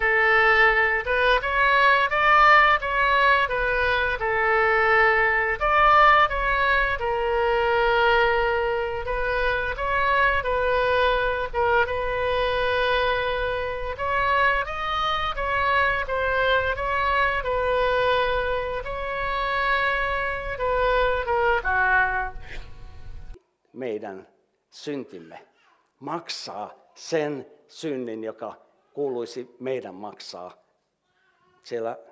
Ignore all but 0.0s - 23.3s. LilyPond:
\new Staff \with { instrumentName = "oboe" } { \time 4/4 \tempo 4 = 86 a'4. b'8 cis''4 d''4 | cis''4 b'4 a'2 | d''4 cis''4 ais'2~ | ais'4 b'4 cis''4 b'4~ |
b'8 ais'8 b'2. | cis''4 dis''4 cis''4 c''4 | cis''4 b'2 cis''4~ | cis''4. b'4 ais'8 fis'4 | }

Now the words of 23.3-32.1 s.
meidän syntimme, maksaa sen synnin, joka kuuluisi meidän maksaa siellä